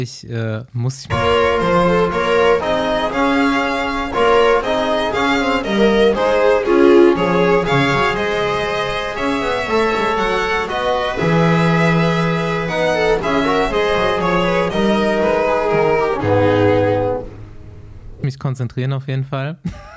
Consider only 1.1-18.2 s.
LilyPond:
<<
  \new Staff \with { instrumentName = "violin" } { \time 4/4 \tempo 4 = 119 cis''4 c''4 cis''4 dis''4 | f''2 cis''4 dis''4 | f''4 dis''4 c''4 gis'4 | cis''4 f''4 dis''2 |
e''2 fis''4 dis''4 | e''2. fis''4 | e''4 dis''4 cis''4 dis''4 | b'4 ais'4 gis'2 | }
  \new Staff \with { instrumentName = "viola" } { \time 4/4 ais'4. a'8 ais'4 gis'4~ | gis'2 ais'4 gis'4~ | gis'4 ais'4 gis'4 f'4 | gis'4 cis''4 c''2 |
cis''2. b'4~ | b'2.~ b'8 a'8 | gis'8 ais'8 c''4 cis''8 b'8 ais'4~ | ais'8 gis'4 g'8 dis'2 | }
  \new Staff \with { instrumentName = "trombone" } { \time 4/4 f'2. dis'4 | cis'2 f'4 dis'4 | cis'8 c'8 ais4 dis'4 cis'4~ | cis'4 gis'2.~ |
gis'4 a'2 fis'4 | gis'2. dis'4 | e'8 fis'8 gis'2 dis'4~ | dis'4.~ dis'16 cis'16 b2 | }
  \new Staff \with { instrumentName = "double bass" } { \time 4/4 ais4 f4 ais4 c'4 | cis'2 ais4 c'4 | cis'4 g4 gis4 cis'4 | f4 cis8 fis8 gis2 |
cis'8 b8 a8 gis8 fis4 b4 | e2. b4 | cis'4 gis8 fis8 f4 g4 | gis4 dis4 gis,2 | }
>>